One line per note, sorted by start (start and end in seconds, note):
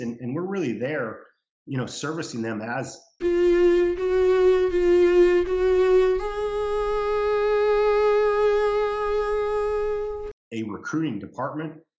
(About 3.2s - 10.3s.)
3.21 3.96 F4
3.97 4.70 F#4
4.70 5.45 F4
5.46 6.19 F#4
6.19 10.31 G#4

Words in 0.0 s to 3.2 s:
And, and we're really there, you know, servicing them as